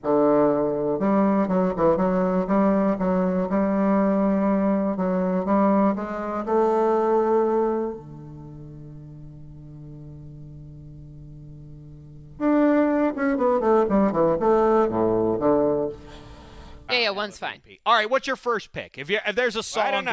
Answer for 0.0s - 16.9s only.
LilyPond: \new Staff \with { instrumentName = "bassoon" } { \time 4/4 \tempo 4 = 121 d2 g4 fis8 e8 | fis4 g4 fis4 g4~ | g2 fis4 g4 | gis4 a2. |
d1~ | d1~ | d4 d'4. cis'8 b8 a8 | g8 e8 a4 a,4 d4 | }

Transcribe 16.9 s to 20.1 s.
do Yeah, yeah, one's fine. All right, what's your first pick? If you if there's a song Well, I don't know.